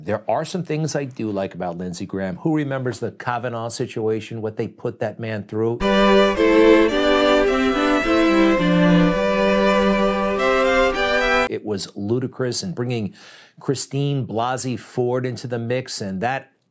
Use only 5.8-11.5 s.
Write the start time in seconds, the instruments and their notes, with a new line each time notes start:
5.80 cello G3, viola G4, violin B4 D5
6.34 cello A3, viola E4, violin A4 C5
6.88 cello B3, viola D4, violin G4 D5
7.47 cello C4, viola C4, violin E5
7.72 cello B3, viola D4
8.04 cello A3, viola E4, violin C5
8.27 cello G3
8.58 cello F3, viola D4, violin D5
8.87 violin B4
9.13 cello G3, viola G4
10.36 cello C4, violin C5 E5
10.64 violin F5
10.94 cello B3, violin D5 G5
11.20 violin E5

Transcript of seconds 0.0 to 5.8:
There are some things I do like about Lindsey Graham. Who remembers the Kavanaugh situation, what they put that man through?